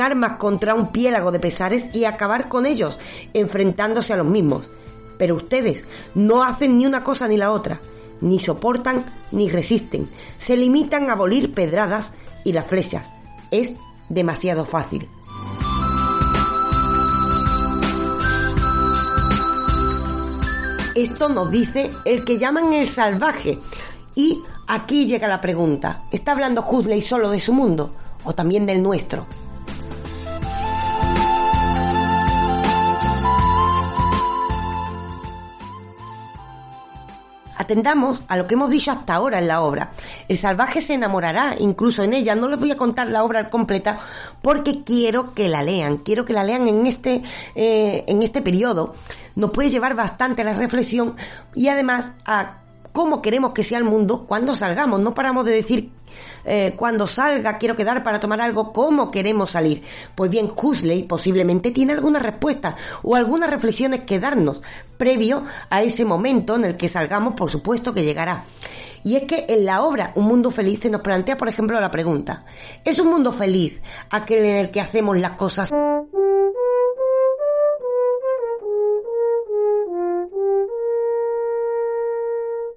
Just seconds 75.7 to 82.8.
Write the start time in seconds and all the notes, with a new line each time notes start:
75.70 D4
76.13 G4
76.54 B4
76.96 C5
77.38 D5
77.80 B4
78.21 C5
78.38 A#4
78.61 G#4
79.04 A#4
79.45 G#4
79.86 F4
80.31 G4
80.68 A#4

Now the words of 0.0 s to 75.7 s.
armas contra un piélago de pesares y acabar con ellos, enfrentándose a los mismos. Pero ustedes no hacen ni una cosa ni la otra, ni soportan ni resisten, se limitan a abolir pedradas y las flechas. Es demasiado fácil. Esto nos dice el que llaman el salvaje. Y aquí llega la pregunta. ¿Está hablando Huxley solo de su mundo o también del nuestro? Atendamos a lo que hemos dicho hasta ahora en la obra. El salvaje se enamorará incluso en ella. No les voy a contar la obra completa porque quiero que la lean. Quiero que la lean en este, eh, en este periodo. Nos puede llevar bastante a la reflexión y además a cómo queremos que sea el mundo cuando salgamos. No paramos de decir eh, cuando salga quiero quedar para tomar algo, ¿cómo queremos salir? Pues bien, Huxley posiblemente tiene alguna respuesta o algunas reflexiones que darnos previo a ese momento en el que salgamos, por supuesto que llegará. Y es que en la obra Un Mundo Feliz se nos plantea, por ejemplo, la pregunta, ¿es un mundo feliz aquel en el que hacemos las cosas